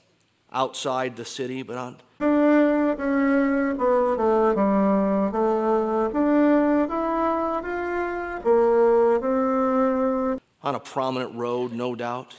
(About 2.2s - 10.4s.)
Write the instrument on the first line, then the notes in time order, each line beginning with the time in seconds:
bassoon
2.20 D4
2.97 C#4
3.78 B3
4.17 A3
4.54 G3
5.31 A3
6.12 D4
6.88 E4
7.62 F4
8.44 A#3
9.20 C4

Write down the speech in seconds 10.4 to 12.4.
on a prominent road, no doubt.